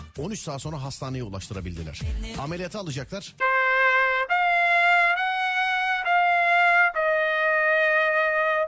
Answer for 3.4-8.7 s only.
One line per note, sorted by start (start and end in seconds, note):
3.40 4.28 C5
4.29 5.16 F5
5.16 6.04 F#5
6.04 6.93 F5
6.94 8.67 D#5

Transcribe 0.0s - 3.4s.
13 saat sonra hastaneye ulaştırabildiler. Ameliyata alacaklar.